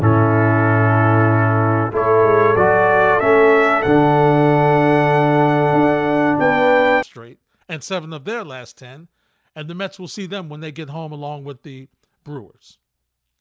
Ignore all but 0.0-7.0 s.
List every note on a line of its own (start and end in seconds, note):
0.00 1.92 A2
0.00 1.91 C#4
0.00 1.92 E4
0.00 1.93 A4
1.92 2.22 A3
1.92 2.56 E4
1.92 6.39 A4
1.92 2.56 C#5
2.22 2.54 G#3
2.55 3.19 F#3
2.55 3.20 F#4
2.55 3.20 D5
3.20 3.84 A3
3.20 3.84 C#4
3.20 3.82 E5
3.82 5.72 D3
3.82 7.03 D4
3.82 6.37 F#5
5.72 6.36 D4
6.39 7.03 B3
6.39 7.03 B4
6.39 7.03 G5